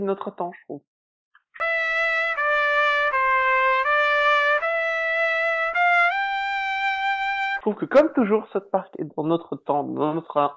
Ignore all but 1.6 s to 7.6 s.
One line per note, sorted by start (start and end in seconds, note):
1.60 2.35 E5
2.36 3.11 D5
3.11 3.84 C5
3.84 4.59 D5
4.61 5.73 E5
5.74 6.10 F5
6.10 7.60 G5